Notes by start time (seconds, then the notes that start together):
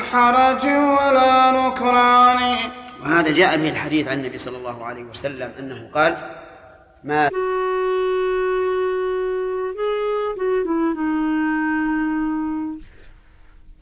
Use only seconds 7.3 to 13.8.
7.30 F#4
9.74 G#4
10.36 F#4
10.64 E4
10.94 D#4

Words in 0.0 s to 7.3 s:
حرج ولا نكران. وهذا جاء به الحديث عن النبي صلى الله عليه وسلم أنه قال ما